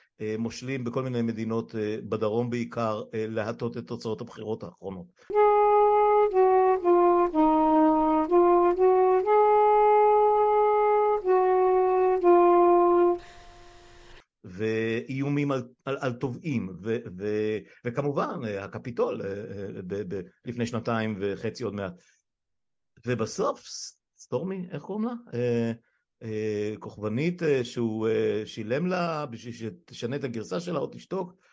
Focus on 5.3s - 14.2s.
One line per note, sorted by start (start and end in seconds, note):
5.30 6.28 G#4
6.28 6.78 F#4
6.79 7.28 F4
7.30 8.26 D#4
8.26 8.74 F4
8.74 9.23 F#4
9.23 11.19 G#4
11.21 12.19 F#4
12.19 13.17 F4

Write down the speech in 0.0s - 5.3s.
אה, מושלים בכל מיני מדינות אה, בדרום בעיקר אה, להטות את תוצאות הבחירות האחרונות